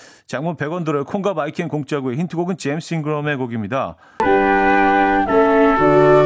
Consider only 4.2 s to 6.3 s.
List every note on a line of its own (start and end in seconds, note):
4.20 5.26 G3
4.20 5.27 D4
4.20 5.23 B4
4.20 5.26 G5
5.26 5.78 A3
5.26 5.76 C#4
5.26 6.26 A4
5.26 5.77 E5
5.76 6.26 D3
5.76 6.26 F#4
5.76 6.26 D5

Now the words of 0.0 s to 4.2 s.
장문 100원 들어요. 콩과 마이킹 공짜고요. 힌트곡은 제임스 잉그럼의 곡입니다.